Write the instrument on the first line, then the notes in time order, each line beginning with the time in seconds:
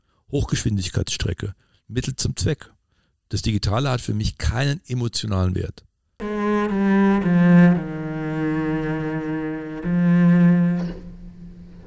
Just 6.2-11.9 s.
cello
6.20 G#3
6.69 G3
7.24 F3
7.76 D#3
9.83 F3